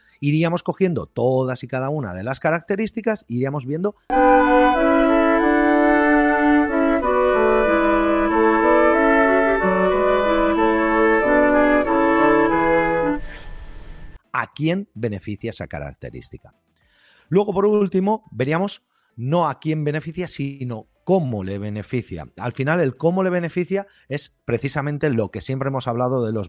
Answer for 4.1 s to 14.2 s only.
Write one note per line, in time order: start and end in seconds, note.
4.10 4.75 B3
4.10 4.75 D4
4.10 5.07 B4
4.10 4.42 G5
4.44 4.75 F#5
4.75 5.39 C#4
4.75 6.04 E4
4.75 5.39 E5
5.08 7.00 A4
5.39 6.67 D4
5.39 6.68 F#5
6.05 6.68 D4
6.67 6.99 C#4
6.67 7.00 E4
6.67 7.02 E5
7.00 7.32 B3
7.00 7.65 F#4
7.00 8.29 B4
7.00 8.29 D5
7.33 7.65 A3
7.65 8.29 G#3
7.65 9.25 E4
8.29 8.60 A3
8.29 9.89 A4
8.29 8.62 C#5
8.60 8.91 B3
8.60 8.93 D5
8.91 9.56 C#4
8.91 9.57 E5
9.25 9.41 F#4
9.45 9.58 G4
9.58 9.92 F#3
9.58 10.23 F#4
9.58 10.56 D5
9.89 10.55 G#3
9.89 10.54 B4
10.25 11.21 E4
10.55 11.19 A3
10.55 11.52 A4
10.55 11.20 C#5
11.20 11.85 B2
11.20 11.84 D4
11.20 11.84 D5
11.52 11.84 G#4
11.84 12.16 C#3
11.84 12.97 E4
11.84 12.49 A4
11.84 12.48 C#5
12.16 12.48 D3
12.49 13.15 E3
12.49 13.14 G#4
12.49 13.13 B4
13.00 13.17 D4